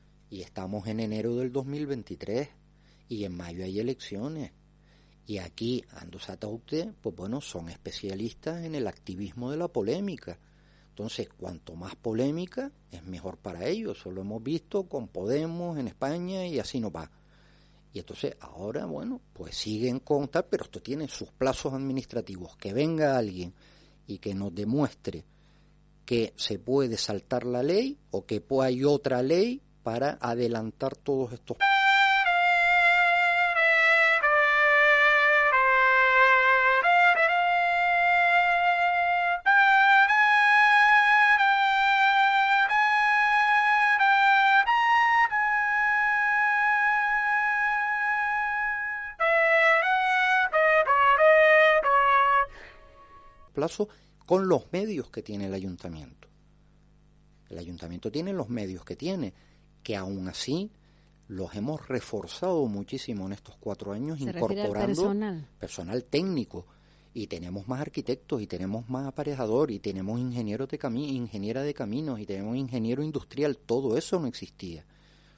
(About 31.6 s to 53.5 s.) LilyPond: \new Staff \with { instrumentName = "trumpet" } { \time 4/4 \tempo 4 = 92 g''4 f''2 e''4 | d''2 c''2 | f''8 e''16 f''2.~ f''16 | g''4 gis''2 g''4~ |
g''4 gis''2 g''4 | ais''4 gis''2.~ | gis''2. e''4 | fis''4 dis''8 cis''8 dis''4 cis''4 | }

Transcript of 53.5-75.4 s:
plazos con los medios que tiene el ayuntamiento. El ayuntamiento tiene los medios que tiene, que aún así los hemos reforzado muchísimo en estos cuatro años, incorporando personal. técnico. Y tenemos más arquitectos, y tenemos más aparejador, y tenemos ingenieros de cami ingeniera de caminos, y tenemos ingeniero industrial. Todo eso no existía